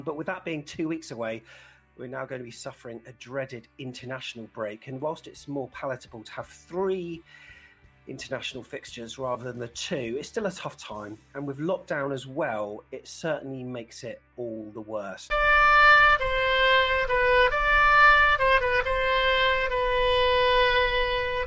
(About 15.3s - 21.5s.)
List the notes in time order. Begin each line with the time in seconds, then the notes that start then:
15.30 D5
16.19 C5
17.08 B4
17.50 D5
18.38 C5
18.60 B4
18.85 C5
19.70 B4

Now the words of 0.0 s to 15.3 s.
But with that being two weeks away, we're now going to be suffering a dreaded international break. And whilst it's more palatable to have three international fixtures rather than the two, it's still a tough time. And with lockdown as well, it certainly makes it all the worse.